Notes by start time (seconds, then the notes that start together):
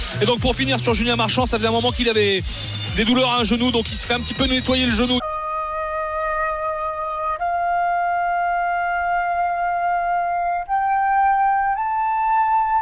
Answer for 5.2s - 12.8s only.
5.20 D#5
7.39 F5
10.67 G5
11.75 A5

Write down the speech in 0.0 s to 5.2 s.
Et donc pour finir sur Julien Marchand ça faisait un moment qu'il avait des douleurs à un genou donc il se fait un petit peu nettoyer le genou.